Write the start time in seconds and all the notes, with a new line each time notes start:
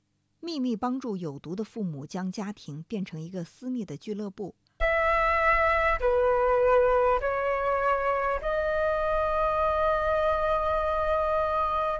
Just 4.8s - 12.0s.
4.80 E5
5.99 B4
7.20 C#5
8.41 D#5